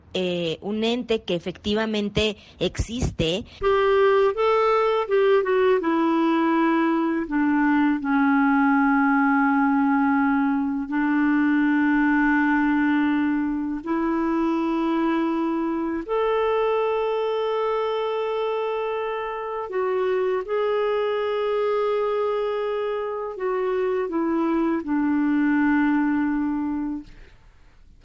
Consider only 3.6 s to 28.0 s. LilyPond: \new Staff \with { instrumentName = "clarinet" } { \time 4/4 \tempo 4 = 82 g'4 a'4 g'8 fis'8 e'4~ | e'4 d'4 cis'2~ | cis'2 d'2~ | d'2 e'2~ |
e'4 a'2.~ | a'2 fis'4 gis'4~ | gis'2. fis'4 | e'4 d'2. | }